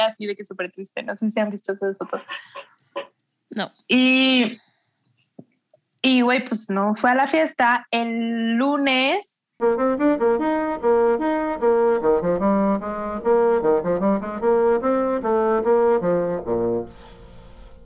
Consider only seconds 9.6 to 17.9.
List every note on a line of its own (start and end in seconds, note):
9.60 9.77 A#3
9.77 9.97 C4
9.98 10.18 D4
10.18 10.38 A#3
10.38 10.78 D#4
10.81 11.18 A#3
11.18 11.59 D#4
11.60 12.00 A#3
12.01 12.21 D#3
12.21 12.39 F3
12.39 12.79 G3
12.80 13.20 G#3
13.23 13.61 A#3
13.61 13.82 D#3
13.83 13.99 F3
13.99 14.20 G3
14.20 14.40 G#3
14.40 14.80 A#3
14.81 15.21 C4
15.22 15.62 A3
15.63 16.00 A#3
16.00 16.41 F3
16.45 16.85 A#2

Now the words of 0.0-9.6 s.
así de que súper triste, no sé si han visto esas fotos. No. Y, y güey, pues no fue a la fiesta. El lunes